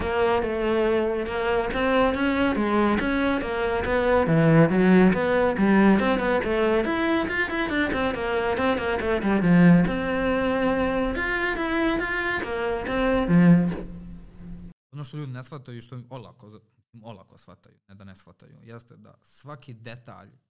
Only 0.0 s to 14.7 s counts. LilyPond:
\new Staff \with { instrumentName = "cello" } { \time 4/4 \tempo 4 = 140 ais4 a2 ais4 | c'4 cis'4 gis4 cis'4 | ais4 b4 e4 fis4 | b4 g4 c'8 b8 a4 |
e'4 f'8 e'8 d'8 c'8 ais4 | c'8 ais8 a8 g8 f4 c'4~ | c'2 f'4 e'4 | f'4 ais4 c'4 f4 | }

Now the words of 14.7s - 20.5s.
ono što ljudi ne shvataju, što olako, mislim, olako shvataju, ne da ne shvataju, jeste da svaki detalj